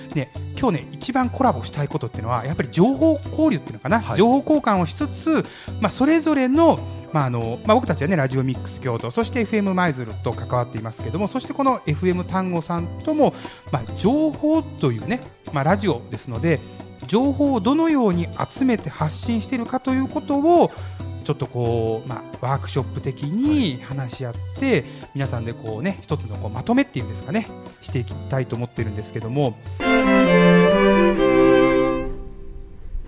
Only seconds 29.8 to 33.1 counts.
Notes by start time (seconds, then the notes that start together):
29.80 A3 C4 C5 F5
30.03 G3 E5
30.23 F3 D5
30.29 A4
30.70 G3 G4 B4
30.95 F4
31.15 C3 E4 G4 C5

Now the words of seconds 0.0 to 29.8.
ね、今日ね一番コラボしたいことっていうのはやっぱり情報交流っていうのかな、はい。情報交換をしつつ、まあ、それぞれの まああのまあ、僕たちはねラジオミックス京都そして FM 舞鶴と関わっていますけどもそしてこの FM 単語さんとも、まあ、情報というね、まあ、ラジオですので情報をどのように集めて発信しているかということをちょっとこう、まあ、ワークショップ的に話し合って皆さんでこうね一つのこうまとめっていうんですかねしていきたいと思ってるんですけども